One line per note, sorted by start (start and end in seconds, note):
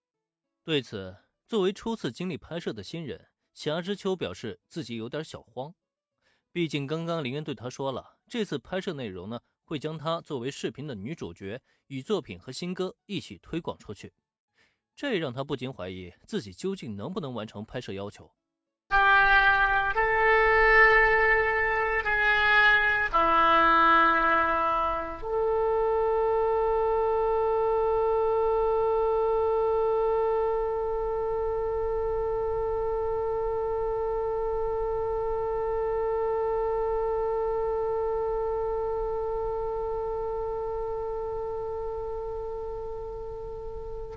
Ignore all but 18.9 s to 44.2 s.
18.90 19.94 G4
19.94 22.03 A4
22.03 23.09 G#4
23.12 25.22 E4
25.22 44.16 A4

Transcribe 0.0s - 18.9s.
对此，作为初次经历拍摄的新人，霞之秋表示自己有点小慌。毕竟刚刚林恩对他说了，这次拍摄内容呢。会将她作为视频的女主角与作品和新歌一起推广出去，这让她不禁怀疑自己究竟能不能完成拍摄要求。